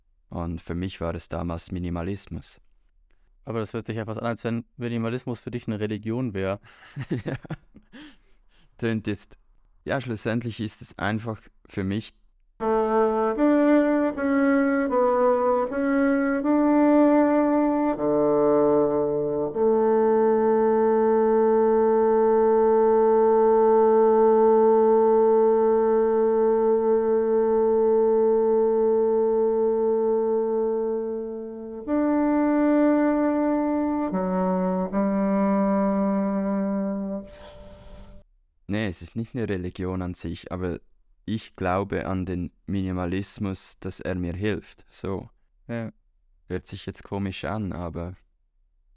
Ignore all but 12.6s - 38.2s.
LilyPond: \new Staff \with { instrumentName = "bassoon" } { \time 4/4 \tempo 4 = 78 a4 d'4 cis'4 b4 | cis'4 d'2 d4~ | d4 a2.~ | a1~ |
a1~ | a1~ | a4 d'2. | fis4 g2. | }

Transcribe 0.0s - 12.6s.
Und für mich war es damals Minimalismus. Aber das hört sich ja fast an, als wenn Minimalismus für dich eine Religion wäre. ja. Tönt jetzt, ja, schlussendlich ist es einfach für mich,